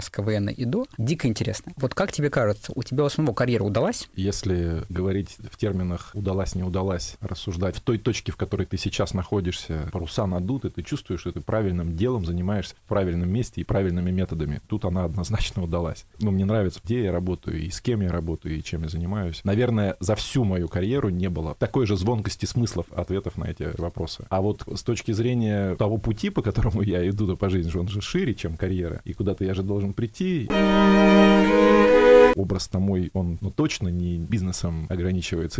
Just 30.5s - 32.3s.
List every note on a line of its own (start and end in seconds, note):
30.50 31.44 G3
30.50 32.33 D#4
30.50 31.89 A#4
30.50 31.42 D#5
31.46 31.88 G#3
31.46 32.33 B4
31.88 32.33 B3
31.88 32.33 G#4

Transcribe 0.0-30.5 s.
с КВН и до, дико интересно. Вот как тебе кажется, у тебя у самого карьера удалась? Если говорить в терминах удалась, не удалась, рассуждать в той точке, в которой ты сейчас находишься, паруса надуты, ты чувствуешь, что ты правильным делом занимаешься в правильном месте и правильными методами. Тут она однозначно удалась. Ну, мне нравится, где я работаю, и с кем я работаю, и чем я занимаюсь. Наверное, за всю мою карьеру не было такой же звонкости смыслов ответов на эти вопросы. А вот с точки зрения того пути, по которому я иду по жизни, он же шире, чем карьера, и куда-то я же должен прийти.